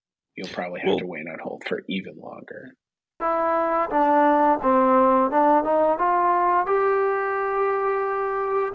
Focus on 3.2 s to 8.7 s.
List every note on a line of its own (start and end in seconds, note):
3.20 3.89 E4
3.90 4.59 D4
4.62 5.30 C4
5.30 5.64 D4
5.64 5.98 D#4
5.98 6.66 F4
6.66 8.73 G4